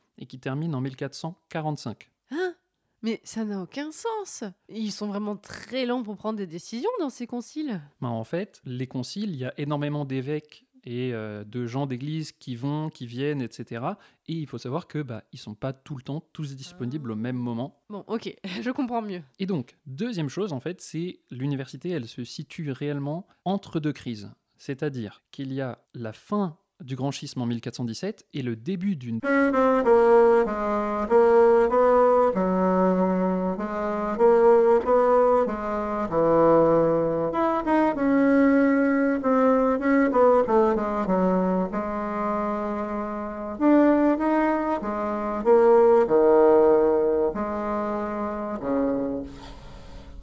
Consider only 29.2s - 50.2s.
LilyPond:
\new Staff \with { instrumentName = "bassoon" } { \time 4/4 \tempo 4 = 96 cis'8 c'8 ais4 gis4 ais4 | b4 fis2 gis4 | ais4 b4 gis4 e4~ | e4 e'8 dis'8 cis'2 |
c'4 cis'8 b8 a8 gis8 fis4 | gis2. d'4 | dis'4 gis4 ais4 dis4~ | dis4 gis2 cis4 | }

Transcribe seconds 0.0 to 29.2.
et qui termine en 1445. Hein? Mais ça n'a aucun sens Ils sont vraiment très lents pour prendre des décisions dans ces conciles. Ben, en fait, les conciles, il y a énormément d'évêques et euh, de gens d'église qui vont, qui viennent, etc. Et il faut savoir que bah, ils sont pas tout le temps tous disponibles au même moment. Bon, ok, je comprends mieux. Et donc, deuxième chose, en fait, c'est l'université, elle se situe réellement entre deux crises. C'est-à-dire qu'il y a la fin du grand schisme en 1417 et le début d'une